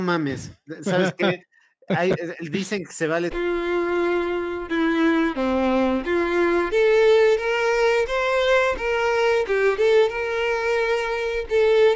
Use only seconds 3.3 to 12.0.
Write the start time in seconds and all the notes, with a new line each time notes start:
3.32 F4
4.69 E4
5.35 C4
6.05 F4
6.71 A4
7.37 A#4
8.07 C5
8.77 A#4
9.47 G4
9.77 A4
10.09 A#4
11.49 A4